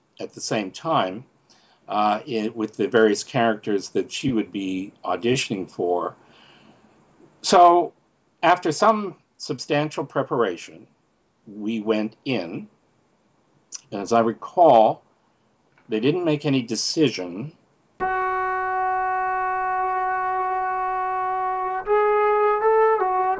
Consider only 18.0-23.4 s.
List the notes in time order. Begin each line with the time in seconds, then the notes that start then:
18.00 F#4
21.85 G#4
22.61 A4
22.99 F#4